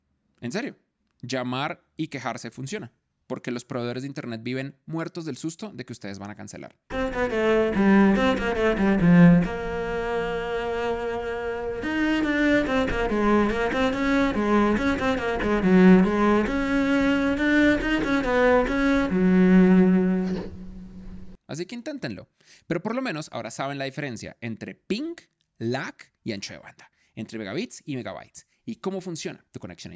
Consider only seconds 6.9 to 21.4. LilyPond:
\new Staff \with { instrumentName = "cello" } { \time 4/4 \tempo 4 = 143 c'8 b8 a4 g4 c'8 ais8 | a8 g8 f4 ais2~ | ais2.~ ais8. dis'16~ | dis'8. d'4 c'8 ais8 gis4 ais16~ |
ais16 c'8 cis'4 gis4 cis'8 c'8 ais16~ | ais16 gis8 fis4 gis4 cis'4~ cis'16~ | cis'4 d'4 dis'8 cis'8 b4 | cis'4 fis2. | }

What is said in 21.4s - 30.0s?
Así que inténtenlo. Pero por lo menos ahora saben la diferencia entre ping, lag y ancho de banda, entre megabits y megabytes, y cómo funciona tu conexión a